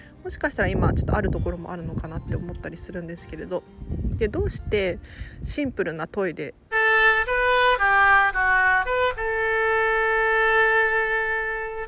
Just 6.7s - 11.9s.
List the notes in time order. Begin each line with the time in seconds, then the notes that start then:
6.71 A4
7.26 B4
7.78 G4
8.33 F#4
8.85 B4
9.16 A4